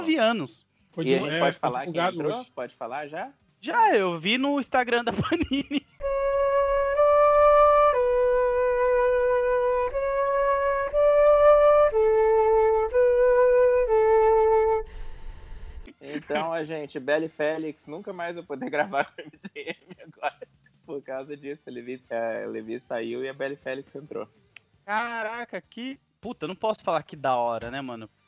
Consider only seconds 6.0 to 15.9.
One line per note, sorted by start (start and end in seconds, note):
6.00 6.95 C#5
6.95 7.93 D5
7.93 9.90 B4
9.91 10.90 C#5
10.92 11.90 D5
11.92 12.90 A4
12.91 13.87 B4
13.87 14.85 A4